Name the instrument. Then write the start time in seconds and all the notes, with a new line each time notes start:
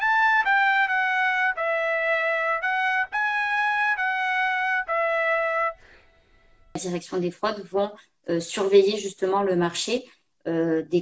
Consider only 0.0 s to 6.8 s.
trumpet
0.00 A5
0.45 G5
0.88 F#5
1.56 E5
2.61 F#5
3.11 G#5
3.96 F#5
4.87 E5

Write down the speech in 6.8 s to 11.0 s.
direction des fraudes vont surveiller justement le marché des